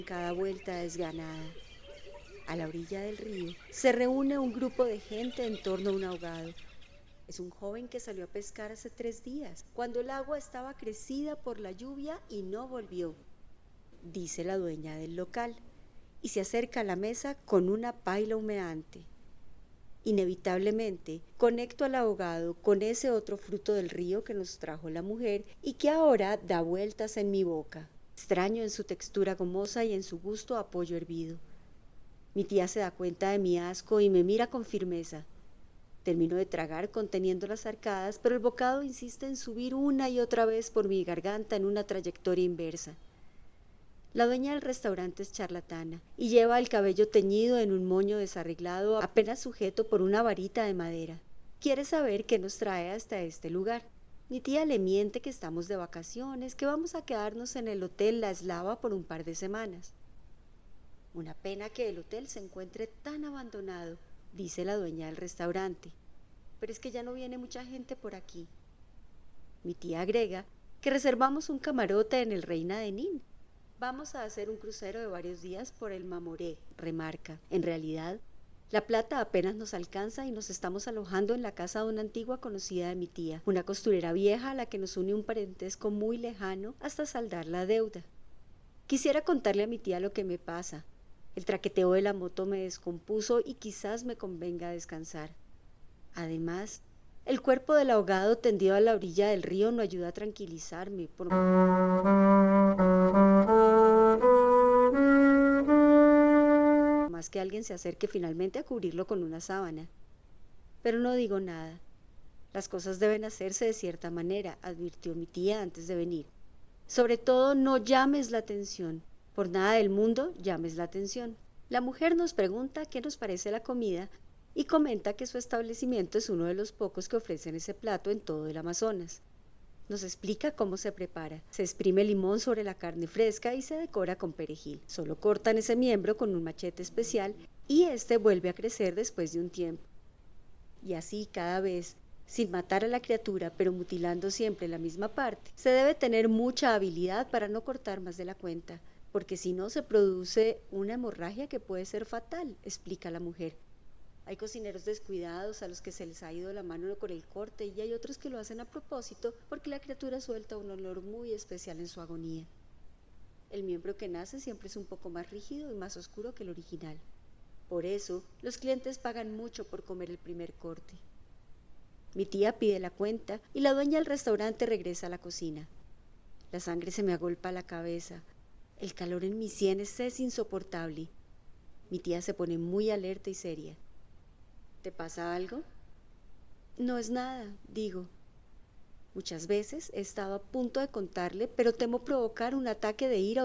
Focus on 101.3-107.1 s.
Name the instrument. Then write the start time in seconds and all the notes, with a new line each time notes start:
bassoon
101.30 F#3
102.02 G3
102.77 F#3
103.12 G3
103.45 A3
104.19 B3
104.91 C#4
105.66 D4